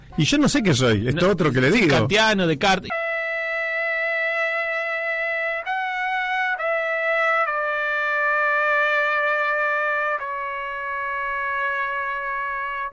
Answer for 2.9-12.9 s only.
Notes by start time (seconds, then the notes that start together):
2.90 E5
5.66 F#5
6.58 E5
7.46 D5
10.19 C#5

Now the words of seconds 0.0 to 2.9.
y yo no sé qué soy. Esto No, otro que le digo. Cartiano, Descartes.